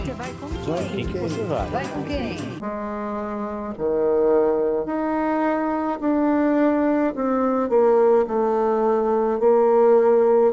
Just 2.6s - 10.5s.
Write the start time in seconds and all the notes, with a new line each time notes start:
2.60 G#3
3.78 D#3
4.85 D#4
6.00 D4
7.15 C4
7.69 A#3
8.27 A3
9.39 A#3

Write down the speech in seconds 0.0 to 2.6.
Você vai com Vai quem? com quem? Vai com quem?